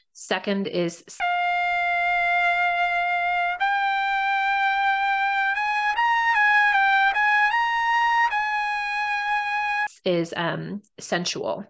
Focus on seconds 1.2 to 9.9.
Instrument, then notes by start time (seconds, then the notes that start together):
trumpet
1.20 F5
3.59 G5
5.55 G#5
5.96 A#5
6.34 G#5
6.73 G5
7.14 G#5
7.51 A#5
8.30 G#5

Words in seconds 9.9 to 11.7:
is um sensual.